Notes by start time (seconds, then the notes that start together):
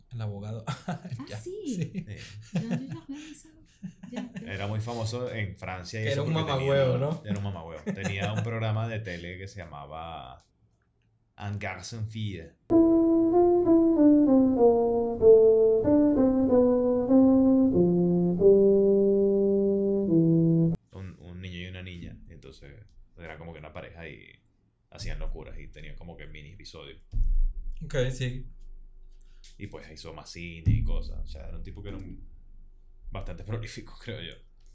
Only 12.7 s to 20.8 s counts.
12.70 E4
13.32 F4
13.65 E4
13.96 D4
14.26 C4
14.56 A#3
15.20 A3
15.83 D4
16.16 C4
16.49 B3
17.08 C4
17.73 F3
18.39 G3
20.07 E3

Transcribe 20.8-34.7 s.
un, un niño y una niña. Y entonces era como que una pareja y hacían locuras y tenían como que mini episodios. Ok, sí. Y pues hizo más cine y cosas. O sea, era un tipo que era un- bastante prolífico, creo yo.